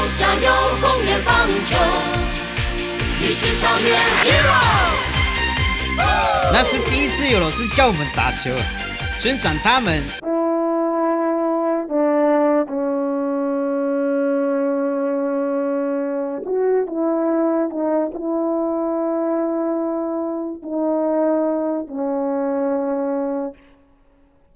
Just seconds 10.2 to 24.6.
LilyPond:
\new Staff \with { instrumentName = "horn" } { \time 4/4 \tempo 4 = 144 e'1 | d'2 cis'2~ | cis'1~ | cis'2. fis'4 |
e'2 dis'4 e'4~ | e'1~ | e'4 dis'2. | cis'1 | }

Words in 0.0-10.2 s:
加油，红叶棒球，你是少年 hero。那是第一次有老师叫我们打球，村长他们